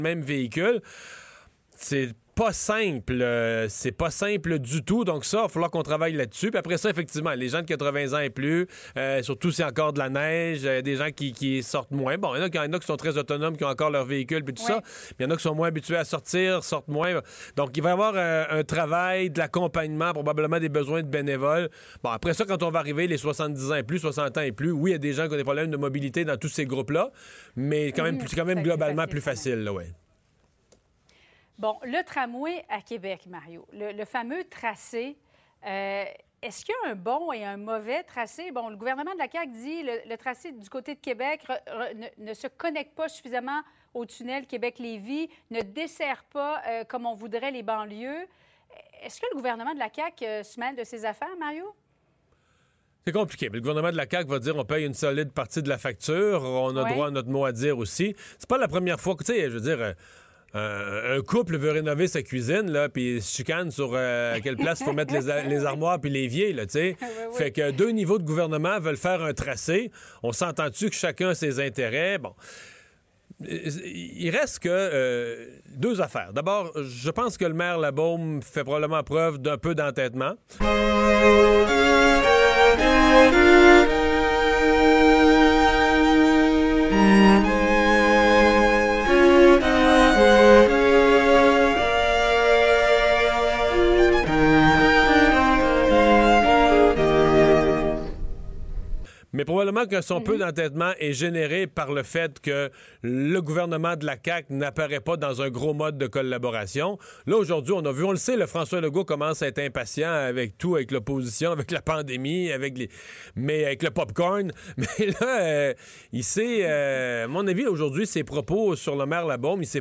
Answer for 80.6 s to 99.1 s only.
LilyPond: <<
  \new Staff \with { instrumentName = "violin" } { \time 4/4 \tempo 4 = 110 dis''2 f''4 g''4 | gis''4 f''4 g''2~ | g''2.~ g''8 ais''8~ | ais''8 gis''2.~ gis''8~ |
gis''8 fis''2 f''4.~ | f''1~ | f''8 g''16 gis''16 g''2. | f''2 dis''2 | }
  \new Staff \with { instrumentName = "violin" } { \time 4/4 c''2 cis''2 | c''4 ais'2.~ | ais'1~ | ais'8 c''2. cis''8~ |
cis''8 dis''4 c''4 cis''4.~ | cis''8 d''2.~ d''8~ | d''4 ais'2 c''4~ | c''4 ais'8 gis'8 g'2 | }
  \new Staff \with { instrumentName = "viola" } { \time 4/4 gis'2. ais'4 | dis'4 f'4 dis'2~ | dis'1~ | dis'2.~ dis'8 f'8~ |
f'8 dis'4 gis'2~ gis'8~ | gis'8 ais'2.~ ais'8 | f'4 dis'2.~ | dis'4 d'4 ais2 | }
  \new Staff \with { instrumentName = "cello" } { \time 4/4 gis2 cis'4 ais4 | c'4 d'4 dis'2~ | dis'2.~ dis'8 g8~ | g8 gis2. cis'8~ |
cis'8 c'4 gis4 cis'4.~ | cis'8 ais2.~ ais8~ | ais4 dis4 dis'8 d'8 c'8 ais8 | gis4 ais4 dis2 | }
>>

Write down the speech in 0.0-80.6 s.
même véhicule. C'est pas simple. Euh, c'est pas simple du tout. Donc ça, il va falloir qu'on travaille là-dessus. Puis après ça, effectivement, les gens de 80 ans et plus, euh, surtout s'il y a encore de la neige, euh, des gens qui, sortent moins. Bon, il y, en a, qui sont très autonomes, qui ont encore leur véhicule, puis tout ça. Il y en a qui sont moins habitués à sortir, sortent moins. Donc il va y avoir un travail, de l'accompagnement, probablement des besoins de bénévoles. Bon, après ça, quand on va arriver les 70 ans et plus, 60 ans et plus, oui, il y a des gens qui ont des problèmes de mobilité dans tous ces groupes-là, mais quand même, c'est quand même globalement plus facile, là, ouais. Bon, le tramway à Québec, Mario, le, fameux tracé, euh, est-ce qu'il y a un bon et un mauvais tracé? Bon, le gouvernement de la CAQ dit le, le tracé du côté de Québec ne, se connecte pas suffisamment au tunnel Québec-Lévis, ne dessert pas euh, comme on voudrait les banlieues. Est-ce que le gouvernement de la CAQ euh, se mêle de ces affaires, Mario? C'est compliqué. le gouvernement de la CAQ va dire on paye une solide partie de la facture, on a droit à notre mot à dire aussi. C'est pas la première fois que, tu sais, je veux dire un couple veut rénover sa cuisine, là, puis se chicane sur euh, à quelle place il faut mettre les, armoires puis l'évier, là, tu sais. Fait que deux niveaux de gouvernement veulent faire un tracé. On s'entend-tu que chacun a ses intérêts? Bon. Il reste que euh, deux affaires. D'abord, je pense que le maire Labaume fait probablement preuve d'un peu d'entêtement,